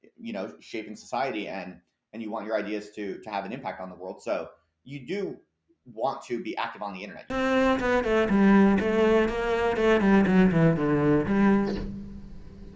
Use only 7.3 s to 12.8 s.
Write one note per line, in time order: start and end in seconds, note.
7.30 7.79 C4
7.79 8.04 B3
8.04 8.28 A3
8.29 8.78 G3
8.80 9.28 A3
9.28 9.76 A#3
9.76 10.00 A3
10.00 10.25 G3
10.26 10.51 F#3
10.51 10.76 E3
10.76 11.25 D3
11.25 11.75 G3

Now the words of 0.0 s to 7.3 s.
you know, shaping society and and you want your ideas to to have an impact on the world. So you do want to be active on the internet.